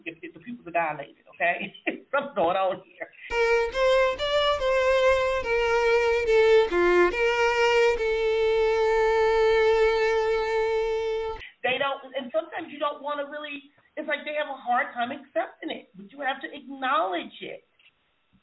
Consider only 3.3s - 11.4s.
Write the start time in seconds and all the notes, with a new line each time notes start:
3.30 A#4
3.73 C5
4.18 D5
4.59 C5
5.43 A#4
6.25 A4
6.70 F4
7.11 A#4
7.97 A4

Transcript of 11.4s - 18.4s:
They don't, and sometimes you don't want to really, it's like they have a hard time accepting it, but you have to acknowledge it.